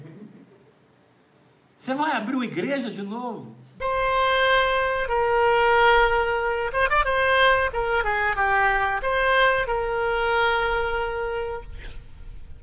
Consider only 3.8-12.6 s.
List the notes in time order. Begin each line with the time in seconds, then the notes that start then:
3.80 C5
5.08 A#4
6.73 C5
6.89 D5
7.05 C5
7.73 A#4
8.04 G#4
8.36 G4
9.02 C5
9.67 A#4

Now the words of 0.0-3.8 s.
Você vai abrir uma igreja de novo?